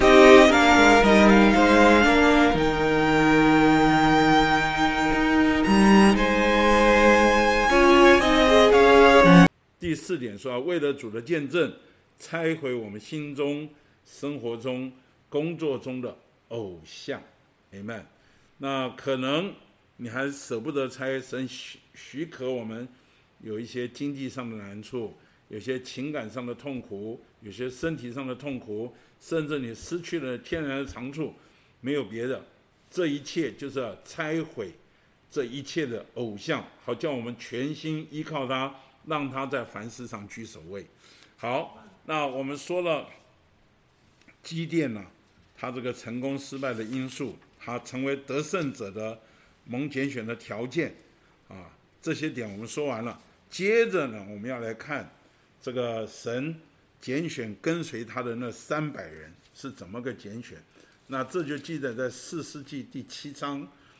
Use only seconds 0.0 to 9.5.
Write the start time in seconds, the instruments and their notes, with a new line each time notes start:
0.00 cello C4, viola D#4, violin G4 D#5
0.49 cello A#3, viola D4, violin A#4 F5
0.76 cello G#3
1.02 cello G3, viola D#4, violin D#5
1.29 violin F5
1.54 cello G#3, violin C5
2.01 cello A#3, viola D4, violin A#4
2.54 cello D#3, viola D#4, violin G5
5.12 cello D#4
5.63 cello G3, violin A#5
6.14 cello G#3, violin C5 G#5
7.68 cello C#4, viola F4, violin C#5
8.19 cello C4, viola D#4, violin D#5
8.46 viola G#4
8.71 cello C#4, violin C#5 F5
9.23 cello F3, viola C#4, violin F#5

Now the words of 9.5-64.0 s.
第四点说，为了主的见证，拆毁我们心中、生活中、工作中的偶像，Amen。那可能你还舍不得拆，神许许可我们有一些经济上的难处，有些情感上的痛苦，有些身体上的痛苦，甚至你失去了天然的长处，没有别的，这一切就是要拆毁这一切的偶像，好叫我们全心依靠他。让他在凡事上居首位。好，那我们说了，积淀呢，他这个成功失败的因素，他成为得胜者的蒙拣选的条件，啊，这些点我们说完了。接着呢，我们要来看这个神拣选跟随他的那三百人是怎么个拣选。那这就记载在四世纪第七章，